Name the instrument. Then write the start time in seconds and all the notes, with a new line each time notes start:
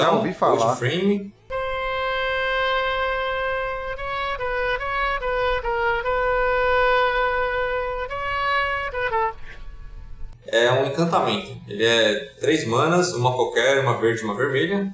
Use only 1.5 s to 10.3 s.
oboe
1.50 C5
3.97 C#5
4.38 B4
4.79 C#5
5.20 B4
5.63 A#4
6.03 B4
8.09 C#5
8.92 B4
9.10 A4